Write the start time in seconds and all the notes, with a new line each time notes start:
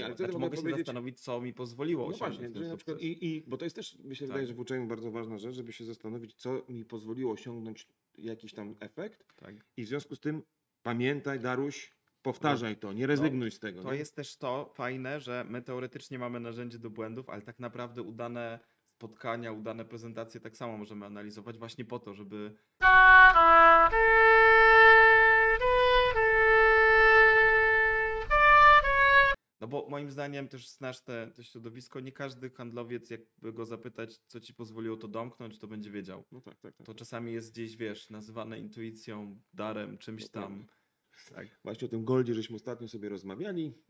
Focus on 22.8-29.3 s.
22.81 F#4
23.33 E4
23.91 A4
25.59 B4
26.14 A4
28.30 D5
28.82 C#5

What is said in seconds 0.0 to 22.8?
ale wtedy znaczy, mogę się zastanowić, co mi pozwoliło No osiągnąć właśnie, ten przykład i, i, bo to jest też, mi się Tak. wydaje, że w uczeniu bardzo ważna rzecz, żeby się zastanowić, co mi pozwoliło osiągnąć jakiś tam efekt Tak. i w związku z tym pamiętaj, Daruś, powtarzaj to, nie rezygnuj z tego. To nie? jest też to fajne, że my teoretycznie mamy narzędzie do błędów, ale tak naprawdę udane spotkania, udane prezentacje tak samo możemy analizować właśnie po to, żeby